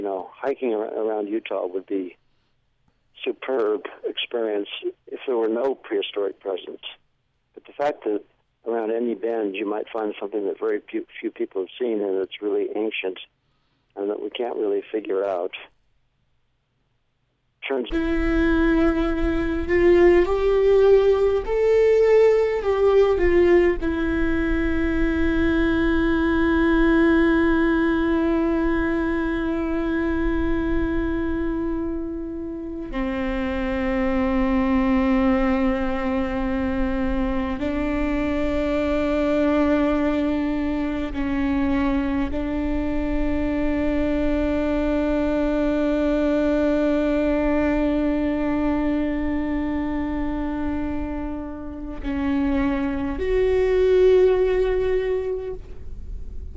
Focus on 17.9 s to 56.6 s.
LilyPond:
\new Staff \with { instrumentName = "viola" } { \time 4/4 \tempo 4 = 51 e'4. f'8 g'4 a'4 | g'8 f'8 e'2.~ | e'1~ | e'8. c'2.~ c'16~ |
c'8. d'2. cis'16~ | cis'8. d'2.~ d'16~ | d'1~ | d'4 cis'4 fis'2 | }